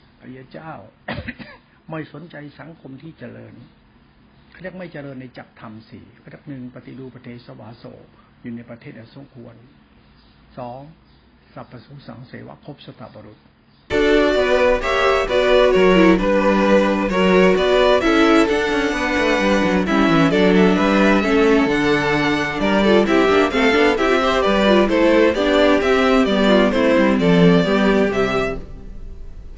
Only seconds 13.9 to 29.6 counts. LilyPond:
<<
  \new Staff \with { instrumentName = "violin" } { \time 4/4 \tempo 4 = 131 d''2 e''4 d''4 | cis''4 b'2 cis''4 | d''4 e''4 fis''2~ | fis''4 e''4 d''8 e''4.~ |
e''4 fis''2 d''4 | e''4 f''4 e''4 d''4 | c''4 d''4 e''4 d''4 | c''4 d''2 e''4 | }
  \new Staff \with { instrumentName = "violin" } { \time 4/4 a'4 b'4 cis''4 b'4 | ais'4 b'2 ais'4 | b'4 a'2 b'4~ | b'4 e'4 a'4 b'4 |
a'2. ais'8 a'8 | g'4 a'4 g'8 c''8 b'4 | a'4 g'2~ g'8 f'8 | e'4 a'4 g'2 | }
  \new Staff \with { instrumentName = "viola" } { \time 4/4 fis'2 g'4 fis'4~ | fis'8 e'8 d'2 fis'4~ | fis'4 e'4 d'2~ | d'4 cis'4 d'2 |
cis'4 d'2~ d'8 f'8 | e'8 d'8 c'8 d'8 e'16 f'16 g'4 f'8 | e'4 d'4 c'4 b4 | c'2 b4 g4 | }
  \new Staff \with { instrumentName = "cello" } { \time 4/4 d'4 b4 ais4 b4 | fis4 g2 fis4 | b4 cis'4 d'8 cis'8 b8 a8 | g8 fis8 g8 e8 fis4 g4 |
a4 d2 g4 | c'8 ais8 a8 b8 c'4 g4 | a4 b4 c'4 g4 | a8 g8 f4 g4 c4 | }
>>